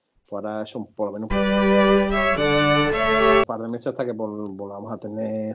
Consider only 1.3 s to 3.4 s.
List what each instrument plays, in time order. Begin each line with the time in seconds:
1.30 cello G3, viola G4, violin B4 D5
2.11 violin C#5 E5
2.36 cello D3, viola A4, violin D5 F#5
2.91 cello A3, violin C#5 E5
3.18 viola G4